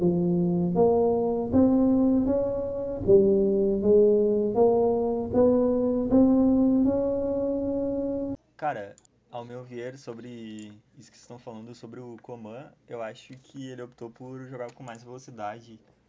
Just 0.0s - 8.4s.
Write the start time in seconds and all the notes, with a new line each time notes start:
0.00 F3
0.75 A#3
1.52 C4
2.26 C#4
3.06 G3
3.82 G#3
4.54 A#3
5.33 B3
6.10 C4
6.84 C#4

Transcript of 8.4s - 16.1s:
Cara, ao meu ver, sobre isso que estão falando sobre o Coman, eu acho que ele optou por jogar com mais velocidade